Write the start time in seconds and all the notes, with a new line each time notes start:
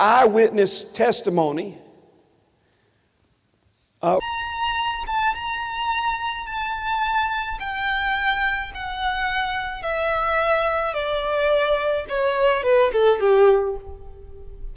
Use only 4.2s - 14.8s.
4.20 A#5
5.07 A5
5.34 A#5
6.46 A5
7.59 G5
8.74 F#5
9.82 E5
10.93 D5
12.08 C#5
12.63 B4
12.92 A4
13.20 G4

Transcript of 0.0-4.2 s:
eyewitness testimony uh,